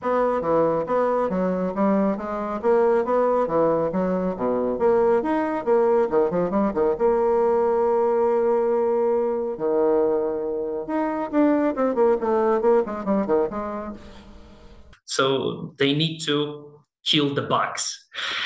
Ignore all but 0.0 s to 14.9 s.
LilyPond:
\new Staff \with { instrumentName = "bassoon" } { \time 4/4 \tempo 4 = 138 b4 e4 b4 fis4 | g4 gis4 ais4 b4 | e4 fis4 b,4 ais4 | dis'4 ais4 dis8 f8 g8 dis8 |
ais1~ | ais2 dis2~ | dis4 dis'4 d'4 c'8 ais8 | a4 ais8 gis8 g8 dis8 gis4 | }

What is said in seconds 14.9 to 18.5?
So they need to kill the bugs